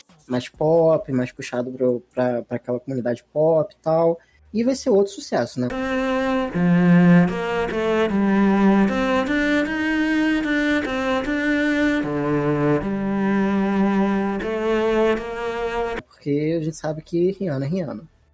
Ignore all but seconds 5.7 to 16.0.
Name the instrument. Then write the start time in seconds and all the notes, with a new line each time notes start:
cello
5.70 C4
6.54 F3
7.28 A#3
7.71 A3
8.09 G3
8.88 C4
9.27 D4
9.65 D#4
10.44 D4
10.85 C4
11.25 D4
12.03 D3
12.81 G3
14.42 A3
15.17 A#3